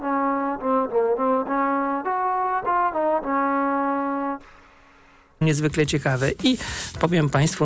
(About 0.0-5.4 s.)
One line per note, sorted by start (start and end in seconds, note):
0.00 0.59 C#4
0.59 0.89 C4
0.89 1.16 A#3
1.16 1.45 C4
1.47 2.04 C#4
2.04 2.63 F#4
2.65 2.92 F4
2.92 3.22 D#4
3.22 4.40 C#4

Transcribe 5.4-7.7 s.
niezwykle ciekawe i powiem Państwu,